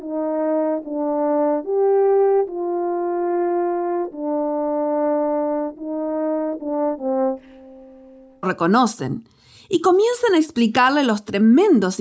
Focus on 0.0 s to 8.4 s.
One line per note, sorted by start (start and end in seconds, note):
0.00 0.82 D#4
0.84 1.64 D4
1.64 2.46 G4
2.47 4.11 F4
4.12 5.76 D4
5.76 6.58 D#4
6.60 6.98 D4
6.98 7.39 C4